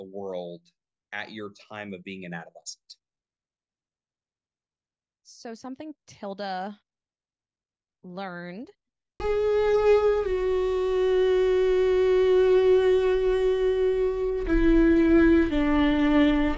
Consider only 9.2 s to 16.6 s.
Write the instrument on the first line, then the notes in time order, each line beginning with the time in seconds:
viola
9.20 G#4
10.25 F#4
14.46 E4
15.50 D4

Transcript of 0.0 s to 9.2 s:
world at your time of being an adolescent? So something Tilda learned